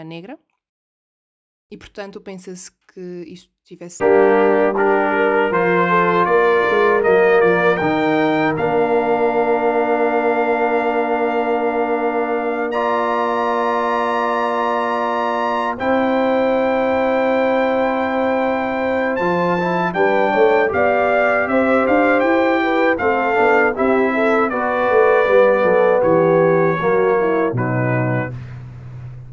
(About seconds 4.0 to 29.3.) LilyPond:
<<
  \new Staff \with { instrumentName = "trumpet" } { \time 4/4 \tempo 4 = 79 g'4 ais'4 c''4 d''4 | dis''8 d''8 g''4 f''2~ | f''2.~ f''8 ais''8~ | ais''2.~ ais''8 g''8~ |
g''1 | a''4 g''4 f''4 e''8 f''8 | g''4 f''4 e''4 d''4~ | d''4 cis''2 b'4 | }
  \new Staff \with { instrumentName = "horn" } { \time 4/4 d'4 g'8 ais'4 a'8 ais'4~ | ais'1~ | ais'2.~ ais'8 d''8~ | d''2.~ d''8 c''8~ |
c''1~ | c''4 b'8 cis''8 d''4 c''4~ | c''8 b'8 a'4 g'8 a'8 b'4~ | b'8 a'8 g'4 fis'8 e'8 dis'4 | }
  \new Staff \with { instrumentName = "trombone" } { \time 4/4 ais4 d'4 f'2 | ais4 dis'4 d'2~ | d'2.~ d'8 f'8~ | f'2.~ f'8 e'8~ |
e'1 | f'8 e'8 d'4 g'2~ | g'4 c'8 d'8 e'4 fis'4 | b2 ais4 fis4 | }
  \new Staff \with { instrumentName = "tuba" } { \time 4/4 g2 f4 ais8 gis8 | fis8 f8 dis4 ais2~ | ais1~ | ais2.~ ais8 c'8~ |
c'1 | f4 g8 a8 b4 c'8 d'8 | e'4 a8 b8 c'4 b8 a8 | g8 fis8 e4 fis4 b,4 | }
>>